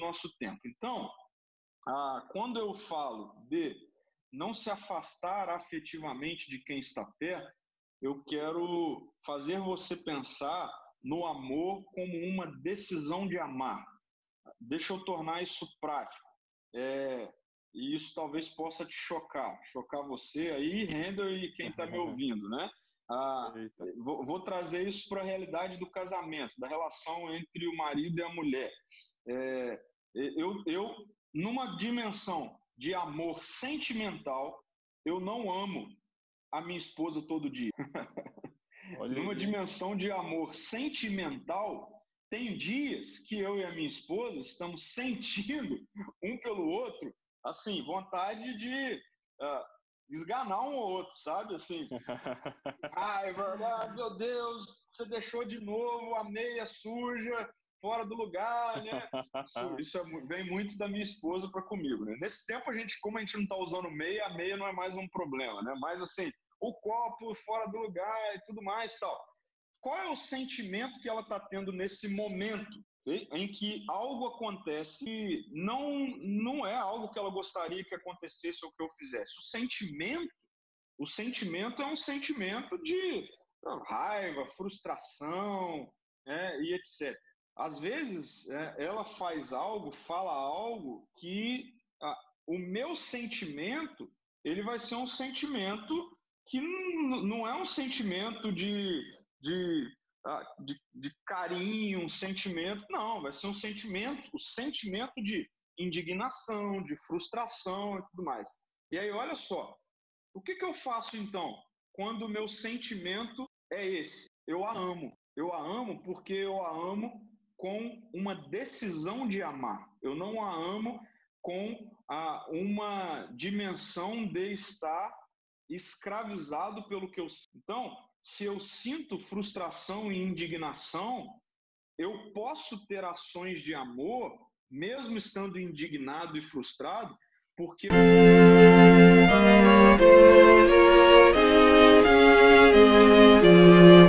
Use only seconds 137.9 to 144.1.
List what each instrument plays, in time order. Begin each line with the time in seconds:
137.90 cello F3, viola C4, violin A4 F5
139.27 cello G3, viola A#3, violin D#5
139.64 violin C#5
139.98 cello A3, viola F4, violin C5
140.65 cello A#3, violin A#4 C#5
141.33 cello C4, viola D#4, violin G#4 D#5
142.03 cello C#4, viola C#4, violin F5
142.71 cello G#3, viola C4, violin D#5
143.41 cello F3, viola F4, violin D5